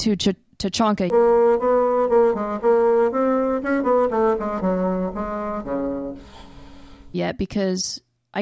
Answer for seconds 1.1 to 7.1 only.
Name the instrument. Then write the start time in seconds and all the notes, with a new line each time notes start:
bassoon
1.10 A#3
1.59 B3
2.09 A#3
2.34 G#3
2.62 A#3
3.11 C4
3.63 C#4
3.83 B3
4.10 A3
4.39 G#3
4.61 F#3
5.15 G#3
5.64 C#3